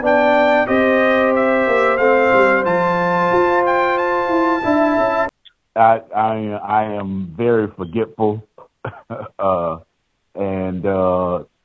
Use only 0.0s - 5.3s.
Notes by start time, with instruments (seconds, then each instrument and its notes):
0.00 tuba B3, trombone D4, horn D5, trumpet G5
0.66 tuba C4, trombone G4, horn C5, trumpet D#5
1.35 trumpet E5
1.67 tuba A#3
1.97 tuba A3, trombone C4, trumpet F5
2.32 tuba G3
2.64 tuba F3, trombone F4, trumpet A5
3.31 tuba F4
3.66 trumpet G5
3.97 trumpet A5
4.28 tuba E4
4.63 tuba D4, trombone E4, horn E5
4.97 tuba C#4